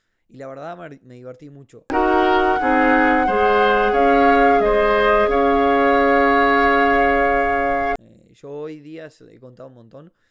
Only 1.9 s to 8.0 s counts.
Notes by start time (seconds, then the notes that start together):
1.90 D#4 F#4 A#4 F#5
2.59 C4 D#4 G#4
3.26 G#3 G#4 C5
3.92 C#4 C#5 F5
4.59 G#3 C5 D#5
5.27 C#4 C#5 F5